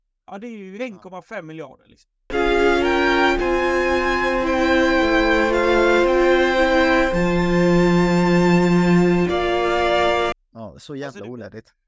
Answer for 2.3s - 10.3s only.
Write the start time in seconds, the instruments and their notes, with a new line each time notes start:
2.30 cello C#4, viola F4, violin G#4 F5
2.81 violin A#4 G5
3.38 cello C4, violin C5 G#5
4.42 viola E4, violin G5
5.00 cello A3
5.49 viola F4, violin F5
6.03 cello C4, violin G5
6.57 viola E4
7.11 cello F3, viola F4, violin A5
9.28 cello A#3, violin D5 F5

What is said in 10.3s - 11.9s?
Ja, så jävla alltså, onödigt.